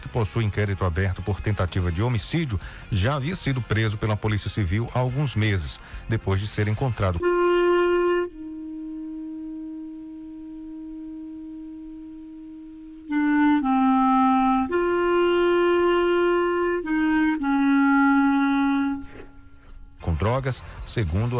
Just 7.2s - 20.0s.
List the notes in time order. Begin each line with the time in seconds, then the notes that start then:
7.20 F4
8.26 D#4
13.08 D4
13.61 C4
14.69 F4
16.82 D#4
17.39 C#4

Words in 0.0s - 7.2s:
que possui inquérito aberto por tentativa de homicídio, já havia sido preso pela Polícia Civil há alguns meses, depois de ser encontrado